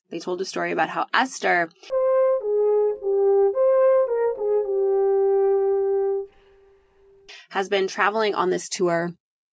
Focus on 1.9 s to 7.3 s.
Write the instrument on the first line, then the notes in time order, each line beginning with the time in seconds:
horn
1.90 C5
2.41 G#4
3.02 G4
3.53 C5
4.07 A#4
4.37 G#4
4.64 G4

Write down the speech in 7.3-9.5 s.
has been traveling on this tour